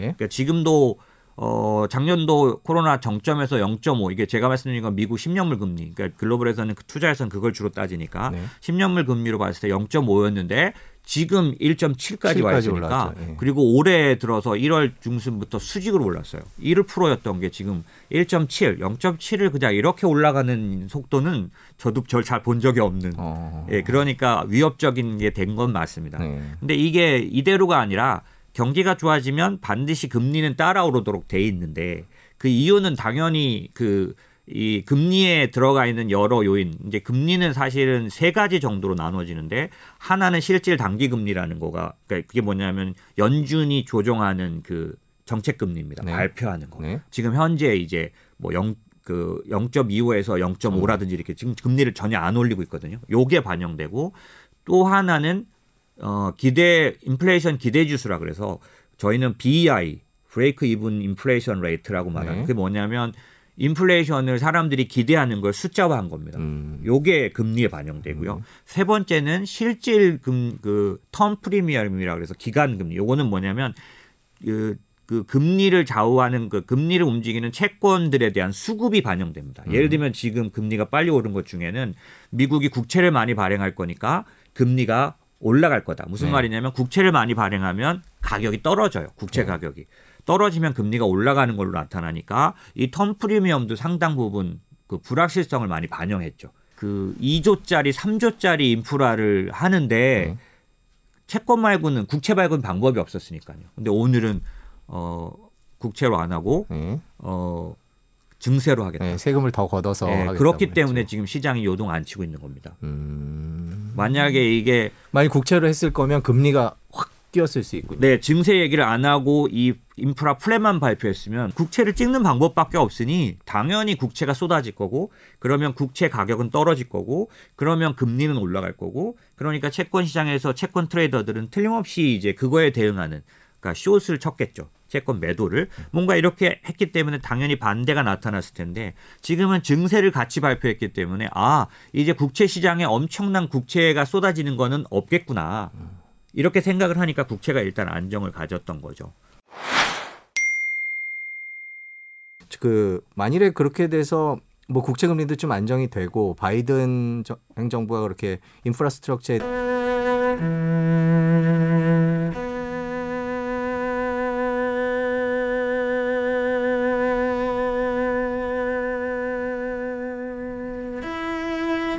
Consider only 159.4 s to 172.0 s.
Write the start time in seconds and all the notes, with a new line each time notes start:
159.40 B3
160.39 E3
162.33 B3
171.02 E4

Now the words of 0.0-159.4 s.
그러니까 지금도 어 작년도 코로나 정점에서 0.5 이게 제가 말씀드린 건 미국 10년물 금리. 그러니까 글로벌에서는 그 투자에서는 그걸 주로 따지니까 네. 10년물 금리로 봤을 때 0.5였는데 지금 1.7까지 와 있으니까. 예. 그리고 올해 들어서 1월 중순부터 수직으로 올랐어요. 1%였던 게 지금 1.7, 0.7을 그냥 이렇게 올라가는 속도는 저도 절 잘 본 적이 없는. 어. 예, 그러니까 위협적인 게 된 건 맞습니다. 네. 근데 이게 이대로가 아니라 경기가 좋아지면 반드시 금리는 따라오르도록 돼 있는데 그 이유는 당연히 그 이 금리에 들어가 있는 여러 요인 이제 금리는 사실은 세 가지 정도로 나눠지는데 하나는 실질 단기 금리라는 거가 그러니까 그게 뭐냐면 연준이 조정하는 그 정책 금리입니다. 네. 발표하는 거. 네. 지금 현재 이제 뭐 0, 그 0.25에서 0.5라든지 이렇게 지금 금리를 전혀 안 올리고 있거든요. 요게 반영되고 또 하나는 어 기대 인플레이션 기대 지수라 그래서 저희는 BEI break-even inflation rate라고 말하는 네. 그게 뭐냐면 인플레이션을 사람들이 기대하는 걸 숫자화한 겁니다. 음. 요게 금리에 반영되고요. 세 번째는 실질 금 그 term premium이라 그래서 기간 금리. 요거는 뭐냐면 그, 그 금리를 좌우하는 그 금리를 움직이는 채권들에 대한 수급이 반영됩니다. 예를 들면 지금 금리가 빨리 오른 것 중에는 미국이 국채를 많이 발행할 거니까 금리가 올라갈 거다. 무슨 네. 말이냐면 국채를 많이 발행하면 가격이 떨어져요. 국채 가격이. 떨어지면 금리가 올라가는 걸로 나타나니까 이턴 프리미엄도 상당 부분 그 불확실성을 많이 반영했죠. 그 2조짜리, 3조짜리 인프라를 하는데 네. 채권 말고는 국채 말고는 방법이 없었으니까요. 근데 오늘은 어 국채로 안 하고 네. 어 증세로 하겠다. 네, 세금을 더 걷어서 예, 하겠다고 그렇기 그랬죠. 때문에 지금 시장이 요동 안 치고 있는 겁니다. 음. 만약에 이게 만약 국채로 했을 거면 금리가 확 뛰었을 수 있군요. 네, 증세 얘기를 안 하고 이 인프라 플랜만 발표했으면 국채를 찍는 방법밖에 없으니 당연히 국채가 쏟아질 거고 그러면 국채 가격은 떨어질 거고 그러면 금리는 올라갈 거고 그러니까 채권 시장에서 채권 트레이더들은 틀림없이 이제 그거에 대응하는 그러니까 숏을 쳤겠죠. 채권 매도를 뭔가 이렇게 했기 때문에 당연히 반대가 나타났을 텐데 지금은 증세를 같이 발표했기 때문에 아 이제 국채 시장에 엄청난 국채가 쏟아지는 거는 없겠구나 이렇게 생각을 하니까 국채가 일단 안정을 가졌던 거죠. 그 만일에 그렇게 돼서 뭐 국채 금리도 좀 안정이 되고 바이든 저- 행정부가 그렇게 인프라스트럭처에